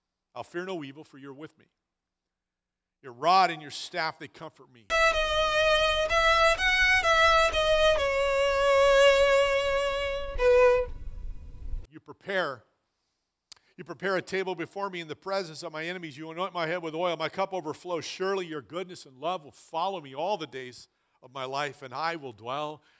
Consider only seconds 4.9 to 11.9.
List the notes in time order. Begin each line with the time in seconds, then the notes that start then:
4.90 E5
5.13 D#5
6.09 E5
6.57 F#5
7.03 E5
7.53 D#5
7.97 C#5
10.38 B4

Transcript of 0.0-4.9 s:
I'll fear no evil, for you're with me. Your rod and your staff, they comfort me.